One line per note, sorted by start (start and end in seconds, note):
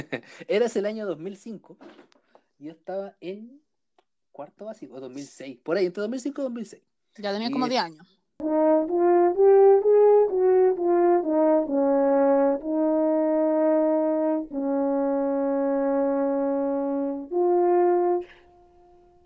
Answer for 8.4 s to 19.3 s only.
8.40 8.87 D#4
8.87 9.34 F4
9.34 9.81 G4
9.81 10.28 G#4
10.29 10.76 F#4
10.76 11.23 F4
11.23 11.66 D#4
11.66 12.60 C#4
12.60 14.48 D#4
14.51 17.31 C#4
17.31 18.24 F4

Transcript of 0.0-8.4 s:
Eras el año 2005. Yo estaba en cuarto básico, o 2006. Por ahí, entre 2005 y 2006. Ya tenía Y- como 10 años.